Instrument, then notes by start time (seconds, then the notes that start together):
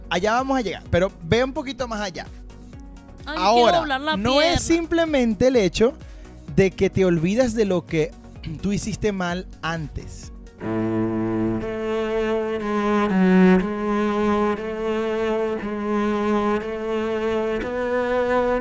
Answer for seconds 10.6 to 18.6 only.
cello
10.62 A2
11.60 A3
12.60 G#3
13.10 F#3
13.60 G#3
14.57 A3
15.61 G#3
16.61 A3
17.62 B3